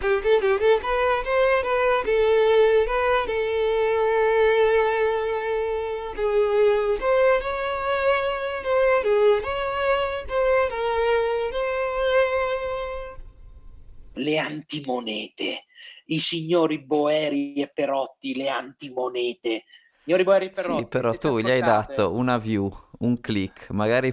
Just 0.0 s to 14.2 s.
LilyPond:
\new Staff \with { instrumentName = "violin" } { \time 4/4 \tempo 4 = 146 g'8 a'8 g'8 a'8 b'4 c''4 | b'4 a'2 b'4 | a'1~ | a'2. gis'4~ |
gis'4 c''4 cis''2~ | cis''4 c''4 gis'4 cis''4~ | cis''4 c''4 ais'2 | c''1 | }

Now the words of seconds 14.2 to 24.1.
Le antimonete, i signori Boeri e Perotti, le antimonete. Signori Boeri e Perotti, sì, però tu gli hai dato una view un click, magari